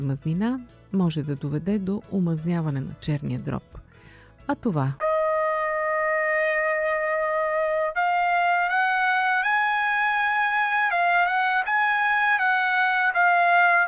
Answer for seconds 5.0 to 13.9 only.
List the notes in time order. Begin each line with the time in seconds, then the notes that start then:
5.00 D#5
7.95 F5
8.69 F#5
9.43 G#5
10.90 F5
11.26 F#5
11.65 G#5
12.39 F#5
13.14 F5